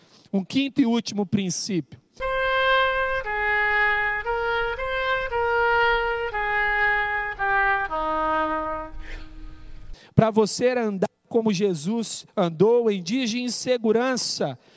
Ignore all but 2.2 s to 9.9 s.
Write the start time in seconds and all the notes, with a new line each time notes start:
2.20 C5
3.24 G#4
4.24 A#4
4.77 C5
5.30 A#4
6.31 G#4
7.37 G4
7.88 D#4